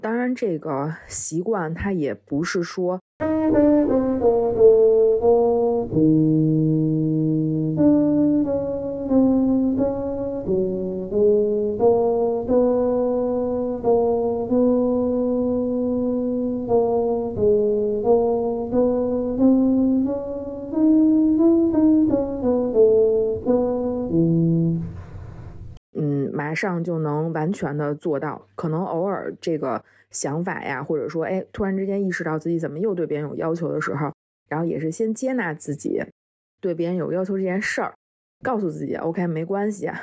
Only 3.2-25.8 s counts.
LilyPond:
\new Staff \with { instrumentName = "tuba" } { \time 4/4 \tempo 4 = 89 dis'8 d'8 c'8 ais8 a4 ais4 | dis2~ dis8. d'4 cis'16~ | cis'8. c'4 cis'4 fis4 gis16~ | gis8. ais4 b2 ais16~ |
ais8. b2.~ b16 | ais4 gis4 ais4 b4 | c'4 cis'4 dis'4 e'8 dis'8 | cis'8 b8 a4 b4 e4 | }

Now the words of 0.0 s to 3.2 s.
当然，这个习惯它也不是说，